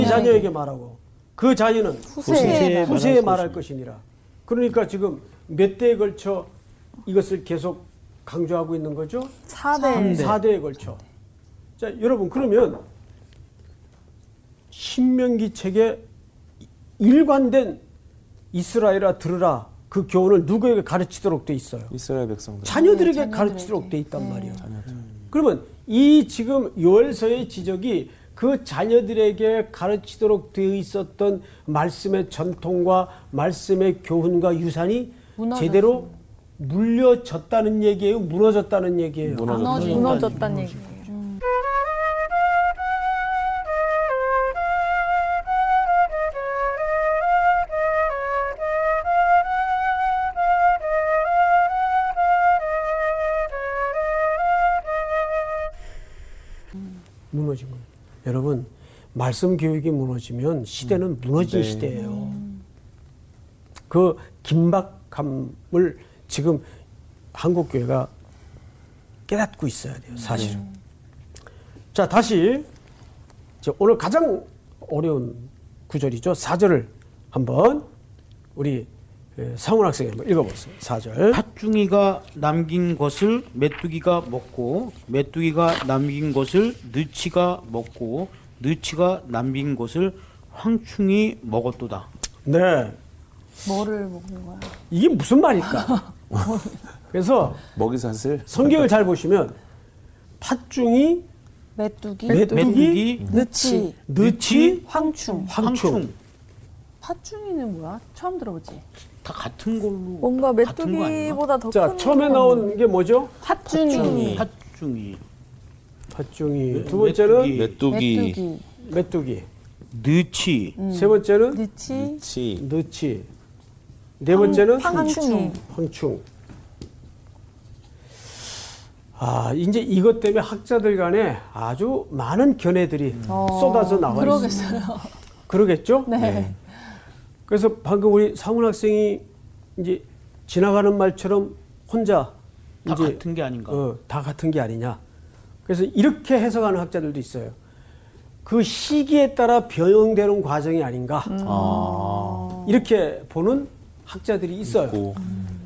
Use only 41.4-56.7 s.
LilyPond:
\new Staff \with { instrumentName = "flute" } { \time 4/4 \tempo 4 = 134 b'8 cis''8 dis''4 f''4 fis''4~ | fis''4 dis''4 c''4 f''4~ | f''4 fis''4 f''8 dis''8 cis''4 | dis''4 f''4 dis''4 cis''4 |
dis''4 f''4 fis''2 | f''4 dis''4 f''4 fis''4 | f''4 dis''2 cis''4 | dis''4 f''4 dis''2 | }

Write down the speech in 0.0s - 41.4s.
자녀에게 말하고. 그 자녀는 후세에 후세에 말할 것이니라. 그러니까 지금 몇 대에 걸쳐 이것을 계속 강조하고 있는 거죠? 4대 4대에 걸쳐. 자, 여러분, 그러면 신명기 책에 일관된 이스라엘아 들으라 그 교훈을 누구에게 가르치도록 돼 있어요? 이스라엘 백성들. 자녀들에게 자녀들에게. 가르치도록 돼 있단 말이에요. 그러면 이 지금 요엘서의 지적이 그 자녀들에게 가르치도록 되어 있었던 말씀의 전통과 말씀의 교훈과 유산이 무너졌어요. 제대로 물려졌다는 얘기예요. 무너졌다는 얘기예요. 무너졌다. 무너졌다는 얘기예요.